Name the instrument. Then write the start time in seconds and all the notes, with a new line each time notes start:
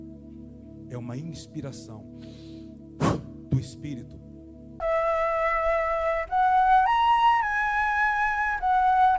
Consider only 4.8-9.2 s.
flute
4.80 E5
6.29 F#5
6.85 A#5
7.42 G#5
8.59 F#5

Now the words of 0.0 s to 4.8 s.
É uma inspiração do Espírito